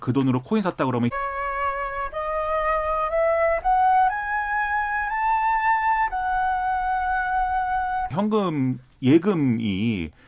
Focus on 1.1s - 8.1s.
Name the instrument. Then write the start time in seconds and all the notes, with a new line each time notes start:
flute
1.10 C#5
2.11 D#5
3.10 E5
3.62 F#5
4.09 G#5
5.09 A5
6.10 F#5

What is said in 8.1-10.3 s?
현금 예금이